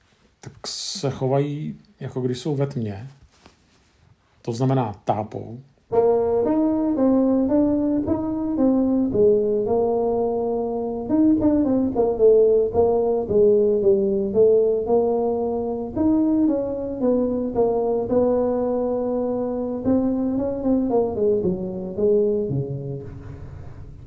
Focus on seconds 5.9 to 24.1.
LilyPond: \new Staff \with { instrumentName = "tuba" } { \time 4/4 \tempo 4 = 112 ais4 dis'4 c'4 d'4 | dis'4 c'4 gis4 ais4~ | ais4.~ ais16 dis'8 d'8 c'8 ais8 a16~ | a8. ais4 gis4 g4 a16~ |
a8. ais2 dis'4 cis'16~ | cis'8. b4 ais4 b4~ b16~ | b2 c'4 cis'8 c'8 | ais8 gis8 fis4 gis4 cis4 | }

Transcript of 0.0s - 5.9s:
tak se chovají, jako když jsou ve tmě, to znamená tápou